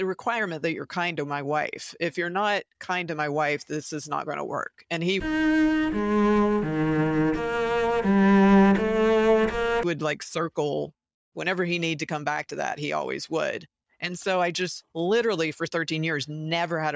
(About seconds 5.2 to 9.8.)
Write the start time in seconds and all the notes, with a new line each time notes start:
5.20 D#4
5.92 G#3
6.63 D#3
7.34 A#3
8.03 G3
8.77 A3
9.49 A#3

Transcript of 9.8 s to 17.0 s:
would like circle whenever he needed to come back to that he always would and so i just literally for 13 years never had